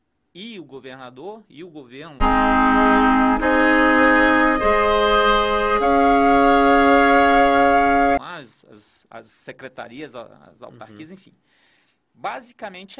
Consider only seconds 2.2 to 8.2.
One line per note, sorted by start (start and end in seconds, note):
2.20 3.39 G#3
2.20 3.39 C4
2.20 3.39 D#4
2.20 3.40 G#4
3.39 4.59 C4
3.39 4.59 D#4
3.39 4.59 G#4
3.39 5.80 D#5
4.59 5.79 G#3
4.59 8.18 G#4
4.59 5.79 C5
5.79 8.18 C#4
5.79 8.18 C#5
5.79 8.18 F5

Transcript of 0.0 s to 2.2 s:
e o governador, e o governo